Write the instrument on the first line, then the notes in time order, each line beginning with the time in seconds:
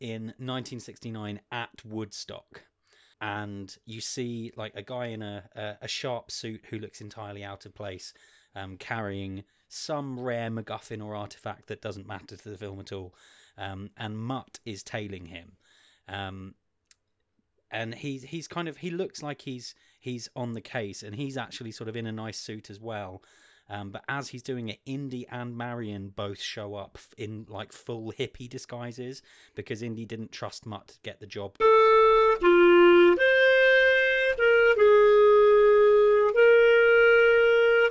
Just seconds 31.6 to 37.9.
clarinet
31.60 A4
32.41 F4
33.16 C5
34.38 A#4
34.76 G#4
36.34 A#4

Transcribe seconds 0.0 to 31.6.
in 1969 at Woodstock. And you see like a guy in a, a, a sharp suit who looks entirely out of place, um, carrying some rare MacGuffin or artifact that doesn't matter to the film at all. Um, and Mutt is tailing him. Um, and he's he's kind of he looks like he's he's on the case and he's actually sort of in a nice suit as well. Um, but as he's doing it indy and marion both show up in like full hippie disguises because indy didn't trust mutt to get the job